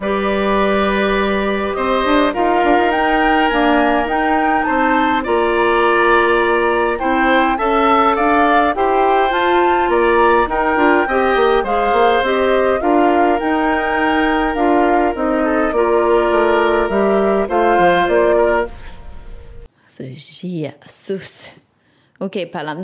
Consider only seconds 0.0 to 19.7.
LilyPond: <<
  \new Staff \with { instrumentName = "flute" } { \time 4/4 \tempo 4 = 103 d''2. dis''4 | f''4 g''4 gis''4 g''4 | a''4 ais''2. | g''4 a''4 f''4 g''4 |
a''4 ais''4 g''2 | f''4 dis''4 f''4 g''4~ | g''4 f''4 dis''4 d''4~ | d''4 e''4 f''4 d''4 | }
  \new Staff \with { instrumentName = "oboe" } { \time 4/4 b'2. c''4 | ais'1 | c''4 d''2. | c''4 e''4 d''4 c''4~ |
c''4 d''4 ais'4 dis''4 | c''2 ais'2~ | ais'2~ ais'8 a'8 ais'4~ | ais'2 c''4. ais'8 | }
  \new Staff \with { instrumentName = "clarinet" } { \time 4/4 g'1 | f'4 dis'4 ais4 dis'4~ | dis'4 f'2. | e'4 a'2 g'4 |
f'2 dis'8 f'8 g'4 | gis'4 g'4 f'4 dis'4~ | dis'4 f'4 dis'4 f'4~ | f'4 g'4 f'2 | }
  \new Staff \with { instrumentName = "bassoon" } { \time 4/4 g2. c'8 d'8 | dis'8 d'16 dis'4~ dis'16 d'4 dis'4 | c'4 ais2. | c'4 cis'4 d'4 e'4 |
f'4 ais4 dis'8 d'8 c'8 ais8 | gis8 ais8 c'4 d'4 dis'4~ | dis'4 d'4 c'4 ais4 | a4 g4 a8 f8 ais4 | }
>>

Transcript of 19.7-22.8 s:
Alltså, Jesus. Okej, Pallan.